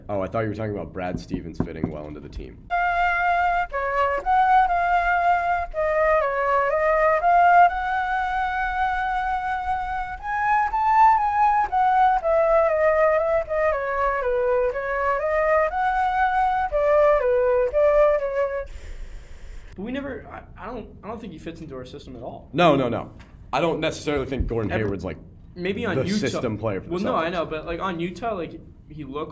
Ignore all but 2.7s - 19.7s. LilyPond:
\new Staff \with { instrumentName = "flute" } { \time 4/4 \tempo 4 = 120 f''2 cis''4 fis''4 | f''2 dis''4 cis''4 | dis''4 f''4 fis''2~ | fis''2. gis''4 |
a''4 gis''4 fis''4 e''4 | dis''4 e''8 dis''8 cis''4 b'4 | cis''4 dis''4 fis''2 | d''4 b'4 d''4 cis''4 | }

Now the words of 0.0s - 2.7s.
Oh, I thought you were talking about Brad Stevens fitting well into the team.